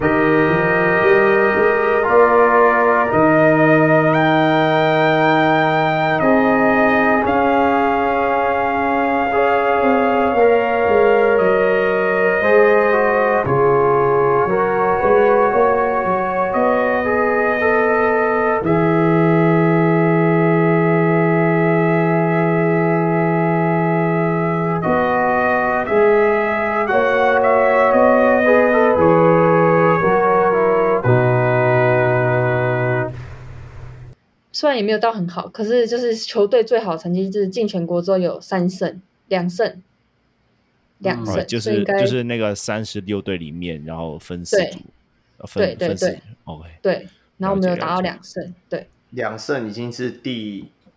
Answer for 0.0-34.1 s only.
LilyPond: <<
  \new Staff \with { instrumentName = "trumpet" } { \time 4/4 \tempo 4 = 58 dis''2 d''4 dis''4 | g''2 dis''4 f''4~ | f''2. dis''4~ | dis''4 cis''2. |
dis''2 e''2~ | e''1 | dis''4 e''4 fis''8 e''8 dis''4 | cis''2 b'2 | }
  \new Staff \with { instrumentName = "horn" } { \time 4/4 ais'1~ | ais'2 gis'2~ | gis'4 cis''2. | c''4 gis'4 ais'8 b'8 cis''4~ |
cis''8 b'2.~ b'8~ | b'1~ | b'2 cis''4. b'8~ | b'4 ais'4 fis'2 | }
  \new Staff \with { instrumentName = "trombone" } { \time 4/4 g'2 f'4 dis'4~ | dis'2. cis'4~ | cis'4 gis'4 ais'2 | gis'8 fis'8 f'4 fis'2~ |
fis'8 gis'8 a'4 gis'2~ | gis'1 | fis'4 gis'4 fis'4. gis'16 a'16 | gis'4 fis'8 e'8 dis'2 | }
  \new Staff \with { instrumentName = "tuba" } { \time 4/4 dis8 f8 g8 gis8 ais4 dis4~ | dis2 c'4 cis'4~ | cis'4. c'8 ais8 gis8 fis4 | gis4 cis4 fis8 gis8 ais8 fis8 |
b2 e2~ | e1 | b4 gis4 ais4 b4 | e4 fis4 b,2 | }
>>